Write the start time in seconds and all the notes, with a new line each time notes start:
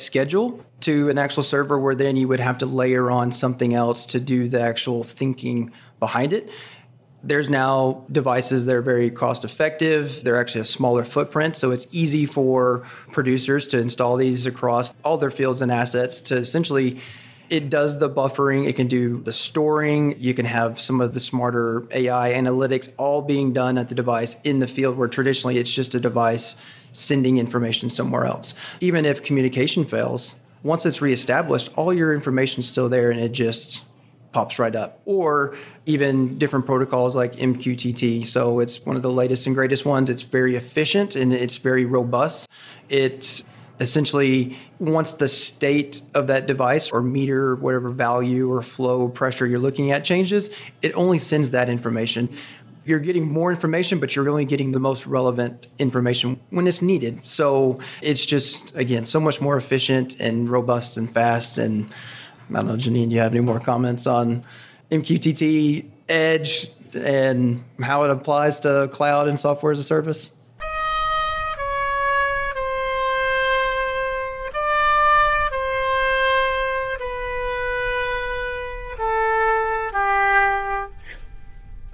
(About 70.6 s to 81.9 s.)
70.60 D#5
71.57 C#5
72.54 C5
74.53 D5
75.50 C5
76.99 B4
78.98 A4
79.93 G4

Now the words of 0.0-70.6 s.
schedule to an actual server, where then you would have to layer on something else to do the actual thinking behind it. There's now devices that are very cost effective. They're actually a smaller footprint, so it's easy for producers to install these across all their fields and assets to essentially it does the buffering, it can do the storing, you can have some of the smarter AI analytics all being done at the device in the field where traditionally it's just a device sending information somewhere else. Even if communication fails, once it's reestablished, all your information's still there and it just pops right up. Or even different protocols like MQTT. So it's one of the latest and greatest ones. It's very efficient and it's very robust. It's essentially once the state of that device or meter whatever value or flow pressure you're looking at changes it only sends that information. You're getting more information but you're only getting the most relevant information when it's needed. So it's just again so much more efficient and robust and fast and i don't know janine do you have any more comments on mqtt edge and how it applies to cloud and software as a service